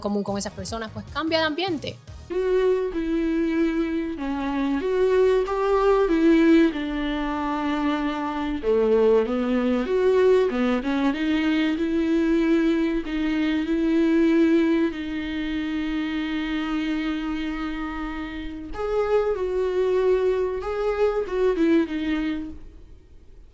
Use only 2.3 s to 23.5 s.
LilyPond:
\new Staff \with { instrumentName = "viola" } { \time 4/4 \tempo 4 = 95 fis'4 e'2 cis'4 | fis'4 g'4 e'4 d'4~ | d'2 a4 b4 | fis'4 b8 cis'8 dis'4 e'4~ |
e'4 dis'4 e'2 | dis'1~ | dis'2 gis'4 fis'4~ | fis'4 gis'4 fis'8 e'8 dis'4 | }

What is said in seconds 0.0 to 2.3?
común con esas personas, pues cambia de ambiente.